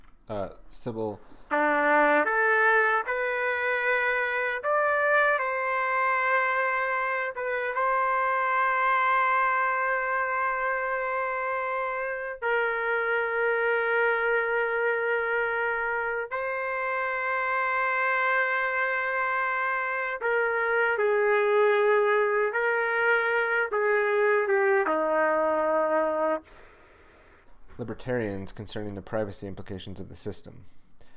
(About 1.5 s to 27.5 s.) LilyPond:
\new Staff \with { instrumentName = "trumpet" } { \time 4/4 \tempo 4 = 77 d'4 a'4 b'2 | d''4 c''2~ c''8 b'8 | c''1~ | c''2 ais'2~ |
ais'2. c''4~ | c''1 | ais'4 gis'2 ais'4~ | ais'8 gis'4 g'8 dis'2 | }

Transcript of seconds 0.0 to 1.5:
uh, civil